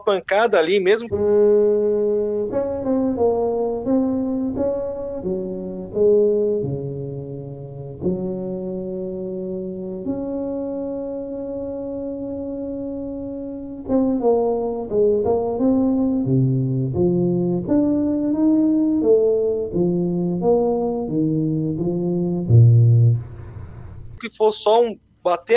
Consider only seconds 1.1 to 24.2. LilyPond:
\new Staff \with { instrumentName = "tuba" } { \time 4/4 \tempo 4 = 87 gis2 cis'8 c'8 ais4 | c'4 cis'4 fis4 gis4 | cis2 fis2~ | fis4 cis'2.~ |
cis'2~ cis'8 c'8 ais4 | gis8 ais8 c'4 c4 f4 | d'4 dis'4 a4 f4 | ais4 dis4 f4 ais,4 | }